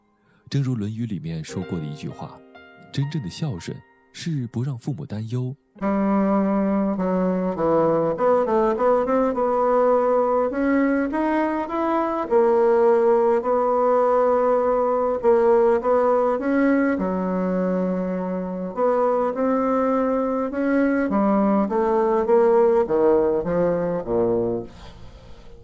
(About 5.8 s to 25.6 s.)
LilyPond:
\new Staff \with { instrumentName = "bassoon" } { \time 4/4 \tempo 4 = 102 g2 fis4 e4 | b8 a8 b8 c'8 b2 | cis'4 dis'4 e'4 ais4~ | ais4 b2. |
ais4 b4 cis'4 fis4~ | fis2 b4 c'4~ | c'4 cis'4 g4 a4 | ais4 dis4 f4 ais,4 | }